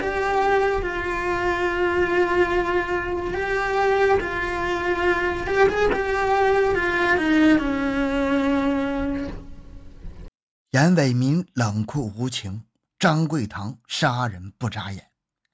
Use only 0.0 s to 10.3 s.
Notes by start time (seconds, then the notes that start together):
0.00 G4
0.82 F4
3.34 G4
4.20 F4
5.47 G4
5.69 G#4
5.92 G4
6.75 F4
7.17 D#4
7.58 C#4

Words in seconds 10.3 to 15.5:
严伟民冷酷无情，张贵堂杀人不眨眼。